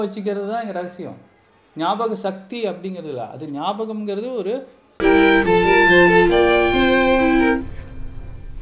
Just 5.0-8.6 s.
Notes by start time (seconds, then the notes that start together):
5.00 G3 E4 A#4 G5
5.43 F3 F4 A4 A5
5.64 G3 A#4
5.85 F3 C5
6.08 A4
6.29 A#3 D5 G5
6.72 C4 C5
7.19 E4
7.38 A#4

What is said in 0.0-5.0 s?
வச்சுக்கிறது தான் எங்கள் ரகசியம். ஞாபக சக்தி அப்படிங்கிறதுல அது ஞாபகம்ங்கிறது ஒரு